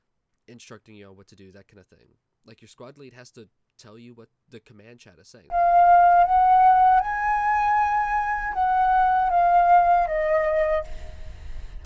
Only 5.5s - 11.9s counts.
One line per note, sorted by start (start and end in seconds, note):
5.50 6.23 F5
6.23 7.00 F#5
7.00 8.53 G#5
8.53 9.30 F#5
9.30 10.07 F5
10.07 10.84 D#5